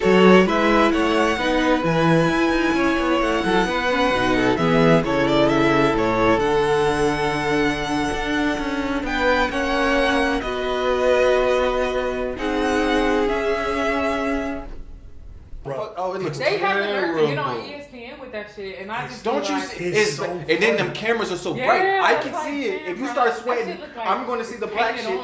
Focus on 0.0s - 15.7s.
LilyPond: <<
  \new Staff \with { instrumentName = "violin" } { \time 4/4 \tempo 4 = 131 cis''4 e''4 fis''2 | gis''2. fis''4~ | fis''2 e''4 cis''8 d''8 | e''4 cis''4 fis''2~ |
fis''2.~ fis''8. g''16~ | g''8. fis''2 dis''4~ dis''16~ | dis''2. fis''4~ | fis''4 e''2. | }
  \new Staff \with { instrumentName = "violin" } { \time 4/4 a'4 b'4 cis''4 b'4~ | b'2 cis''4. a'8 | b'4. a'8 gis'4 a'4~ | a'1~ |
a'2.~ a'8. b'16~ | b'8. cis''2 b'4~ b'16~ | b'2. gis'4~ | gis'1 | }
  \new Staff \with { instrumentName = "viola" } { \time 4/4 fis'4 e'2 dis'4 | e'1~ | e'8 cis'8 dis'4 b4 e'4~ | e'2 d'2~ |
d'1~ | d'8. cis'2 fis'4~ fis'16~ | fis'2. dis'4~ | dis'4 cis'2. | }
  \new Staff \with { instrumentName = "cello" } { \time 4/4 fis4 gis4 a4 b4 | e4 e'8 dis'8 cis'8 b8 a8 fis8 | b4 b,4 e4 cis4~ | cis4 a,4 d2~ |
d4.~ d16 d'4 cis'4 b16~ | b8. ais2 b4~ b16~ | b2. c'4~ | c'4 cis'2. | }
>>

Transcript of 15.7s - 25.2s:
Bro. fuck- oh, it looks They have the nerve to get on. ESPN with that shit, and I just Don't you like, see? It's It's, so and then them cameras are so Yeah, bright. I can like, see it. damn, If you start sweating, like I'm going to see the black shit on.